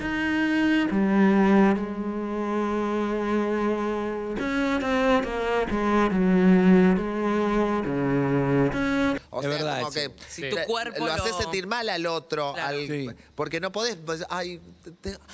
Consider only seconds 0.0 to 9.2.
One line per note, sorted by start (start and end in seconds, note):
0.00 0.87 D#4
0.91 1.75 G3
1.75 4.36 G#3
4.39 4.81 C#4
4.81 5.23 C4
5.23 5.67 A#3
5.70 6.10 G#3
6.10 6.96 F#3
6.96 7.83 G#3
7.85 8.72 C#3
8.72 9.16 C#4